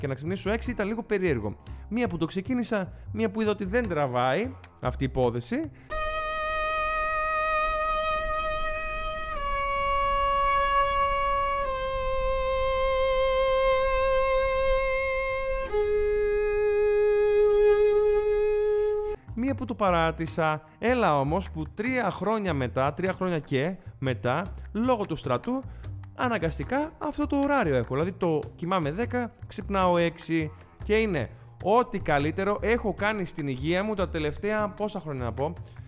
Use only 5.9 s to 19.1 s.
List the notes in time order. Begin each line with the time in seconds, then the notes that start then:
5.90 D#5
9.36 C#5
11.64 C5
15.69 G#4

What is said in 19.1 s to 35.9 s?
μία που το παράτησα. Έλα όμως που τρία χρόνια μετά, τρία χρόνια και μετά, λόγω του στρατού, αναγκαστικά αυτό το ωράριο έχω. Δηλαδή το κοιμάμαι 10, ξυπνάω 6 και είναι ό,τι καλύτερο έχω κάνει στην υγεία μου τα τελευταία πόσα χρόνια να πω.